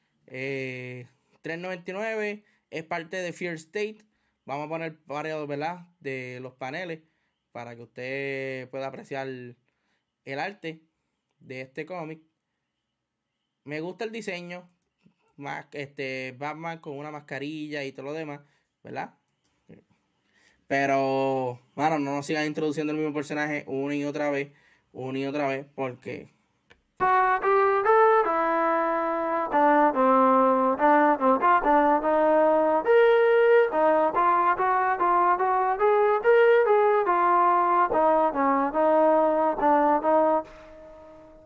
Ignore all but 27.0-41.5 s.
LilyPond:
\new Staff \with { instrumentName = "trombone" } { \time 4/4 \tempo 4 = 143 fis'4 g'4 a'4 e'4~ | e'2 d'4 c'4~ | c'4 d'4 c'8 f'8 d'4 | dis'2 ais'2 |
dis'4 f'4 fis'4 f'4 | fis'4 gis'4 ais'4 gis'4 | f'2 dis'4 cis'4 | dis'2 d'4 dis'4 | }